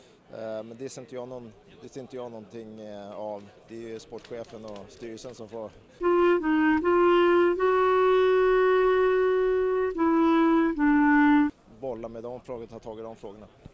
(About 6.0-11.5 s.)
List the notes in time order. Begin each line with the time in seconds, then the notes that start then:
6.00 F4
6.39 D#4
6.81 F4
7.56 F#4
9.94 E4
10.74 D4